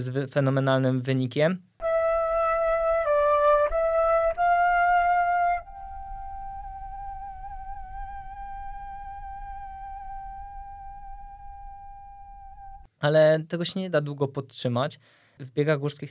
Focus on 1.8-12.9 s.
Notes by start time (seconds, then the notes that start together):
1.80 E5
3.05 D5
3.70 E5
4.36 F5
5.60 G5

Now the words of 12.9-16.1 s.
ale tego się nie da długo podtrzymać w biegach górskich